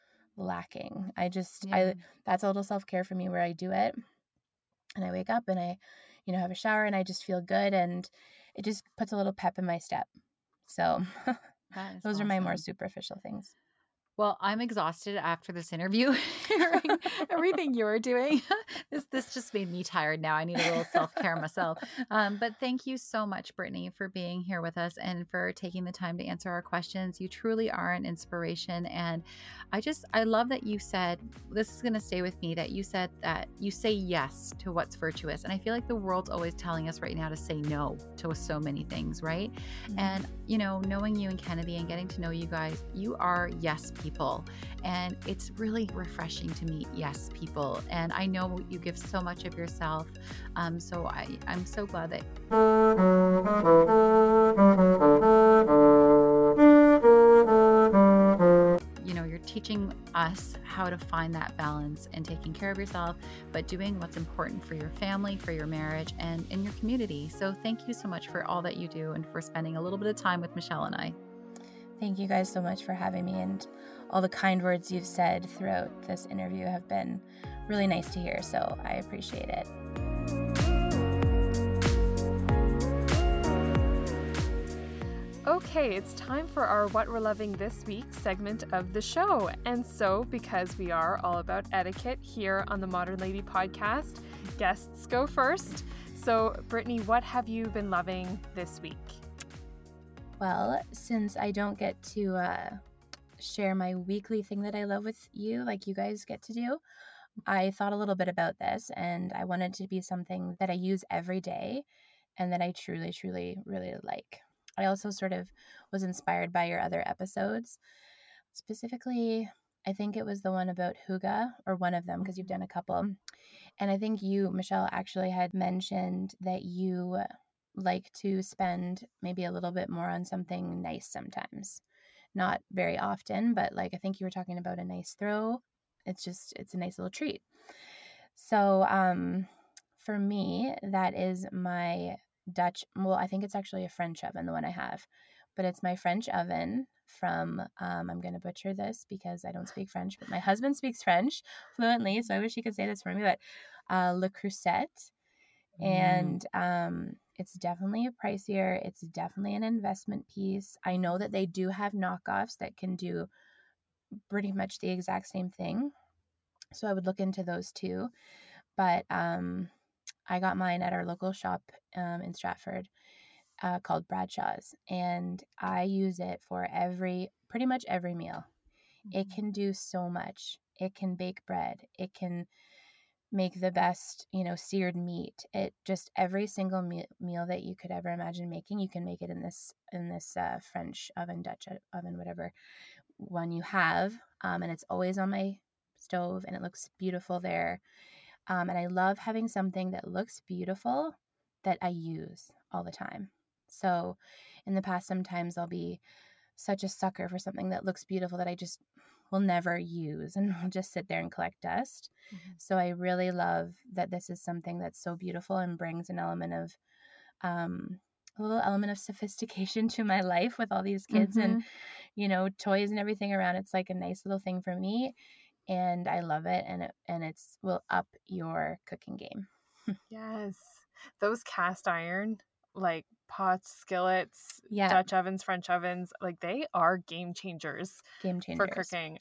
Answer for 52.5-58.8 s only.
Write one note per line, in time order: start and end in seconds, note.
52.50 52.96 A3
52.96 53.41 F#3
53.44 53.63 G#3
53.63 53.85 E3
53.86 54.53 A3
54.56 54.76 G3
54.76 54.98 F#3
54.98 55.20 D3
55.20 55.65 A3
55.65 56.55 D3
56.55 57.01 D4
57.01 57.45 A#3
57.45 57.90 A3
57.91 58.36 G3
58.38 58.78 F3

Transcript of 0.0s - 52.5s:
lacking. I just yeah. I that's a little self-care for me where I do it and I wake up and I you know have a shower and I just feel good and it just puts a little pep in my step. So those awesome. are my more superficial things. Well, I'm exhausted after this interview, hearing everything you're doing. this this just made me tired now. I need a little self care myself. Um, but thank you so much, Brittany, for being here with us and for taking the time to answer our questions. You truly are an inspiration, and I just I love that you said this is going to stay with me. That you said that you say yes to what's virtuous, and I feel like the world's always telling us right now to say no to so many things, right? Mm-hmm. And you know, knowing you and Kennedy and getting to know you guys, you are yes people. And it's really refreshing to meet yes people. And I know you give so much of yourself. Um, so I, I'm so glad that